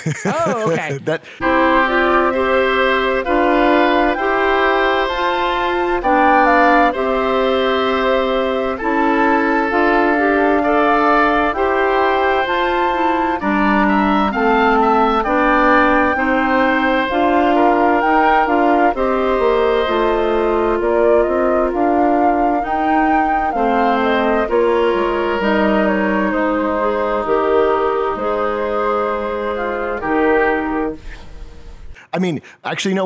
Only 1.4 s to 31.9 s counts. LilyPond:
<<
  \new Staff \with { instrumentName = "flute" } { \time 4/4 \tempo 4 = 65 c''8 d''8 e''4 f''4 g''4 | a''4 g''8 f''8 e''2 | a''4 f''2 g''4 | a''4 ais''4 a''4 g''4~ |
g''4 f''4 g''8 f''8 dis''4~ | dis''4 d''8 dis''8 f''4 g''4 | f''8 dis''8 cis''4 dis''8 cis''8 c''4 | ais'4 c''2 ais'4 | }
  \new Staff \with { instrumentName = "oboe" } { \time 4/4 g'4 c''4 b'4 c''4~ | c''4 d''4 c''2 | a'2 d''4 c''4~ | c''4 d''8 e''8 f''8 e''8 d''4 |
c''4. ais'4. c''4~ | c''4 ais'2. | c''4 ais'2 dis'4~ | dis'2~ dis'8 f'8 g'4 | }
  \new Staff \with { instrumentName = "clarinet" } { \time 4/4 e'8 f'8 g'4 f'4 g'4 | f'4 d'4 g'2 | e'4 f'8 g'8 a'4 g'4 | f'8 e'8 d'4 c'4 d'4 |
dis'4 f'4 dis'8 f'8 g'4 | f'2. dis'4 | c'4 f'4 dis'4. gis'8 | g'4 gis'2 dis'4 | }
  \new Staff \with { instrumentName = "bassoon" } { \time 4/4 c'2 d'4 e'4 | f'4 b4 c'2 | cis'4 d'2 e'4 | f'4 g4 a4 b4 |
c'4 d'4 dis'8 d'8 c'8 ais8 | a4 ais8 c'8 d'4 dis'4 | a4 ais8 gis8 g4 gis4 | dis4 gis2 dis4 | }
>>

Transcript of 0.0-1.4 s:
Oh, okay. that